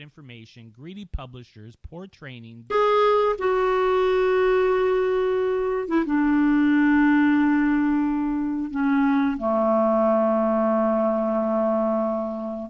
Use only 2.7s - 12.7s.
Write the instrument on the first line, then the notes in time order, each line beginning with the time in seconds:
clarinet
2.70 G#4
3.38 F#4
5.88 E4
6.05 D4
8.71 C#4
9.37 A3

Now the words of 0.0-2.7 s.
information, greedy publishers, poor training,